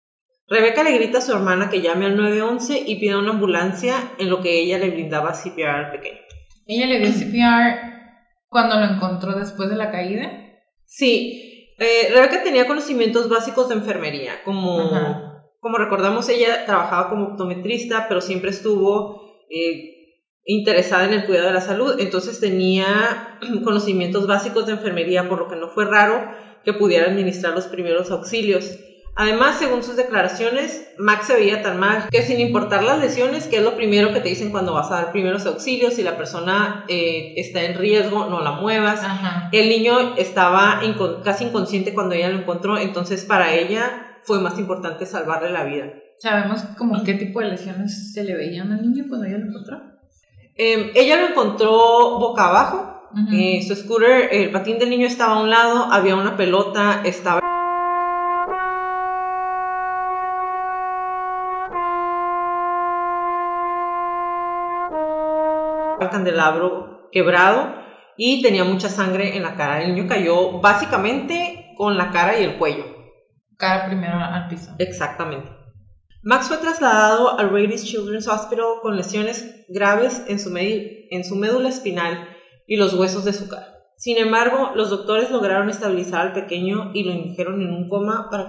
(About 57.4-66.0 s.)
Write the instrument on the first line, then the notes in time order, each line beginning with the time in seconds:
trombone
57.40 F4
58.50 F#4
61.71 F4
64.90 D#4